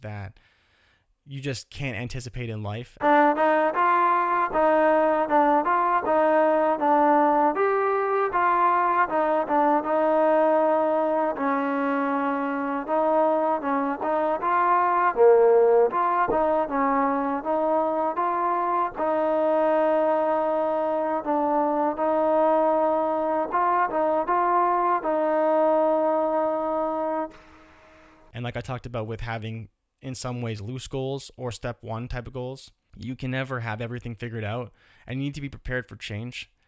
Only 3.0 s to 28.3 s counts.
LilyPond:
\new Staff \with { instrumentName = "trombone" } { \time 4/4 \tempo 4 = 79 d'8 dis'8 f'4 dis'4 d'8 f'8 | dis'4 d'4 g'4 f'4 | dis'8 d'8 dis'2 cis'4~ | cis'4 dis'4 cis'8 dis'8 f'4 |
ais4 f'8 dis'8 cis'4 dis'4 | f'4 dis'2. | d'4 dis'2 f'8 dis'8 | f'4 dis'2. | }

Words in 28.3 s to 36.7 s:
And like I talked about with having in some ways loose goals or step one type of goals, you can never have everything figured out and you need to be prepared for change.